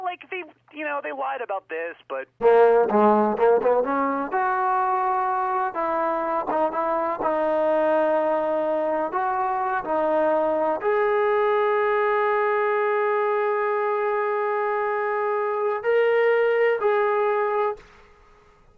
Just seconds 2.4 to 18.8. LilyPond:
\new Staff \with { instrumentName = "trombone" } { \time 4/4 \tempo 4 = 125 ais4 gis4 ais8 b8 cis'4 | fis'2. e'4~ | e'8 dis'8 e'4 dis'2~ | dis'2 fis'4. dis'8~ |
dis'4. gis'2~ gis'8~ | gis'1~ | gis'1 | ais'2 gis'2 | }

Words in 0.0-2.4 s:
like they, you know, they lied about this, but